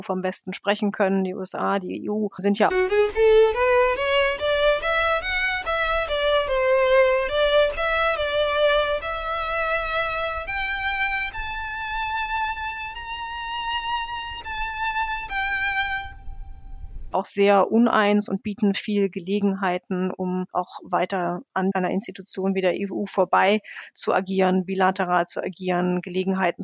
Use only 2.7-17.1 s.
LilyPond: \new Staff \with { instrumentName = "violin" } { \time 4/4 \tempo 4 = 143 fis'8 gis'8 a'4 b'4 cis''4 | d''4 e''4 fis''4 e''4 | d''4 c''2 d''4 | e''4 d''2 e''4~ |
e''2~ e''8 g''4.~ | g''8 a''2.~ a''8~ | a''8 ais''2.~ ais''8 | a''2 g''2 | }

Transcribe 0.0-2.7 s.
vom Westen sprechen können, die USA, die EU, sind ja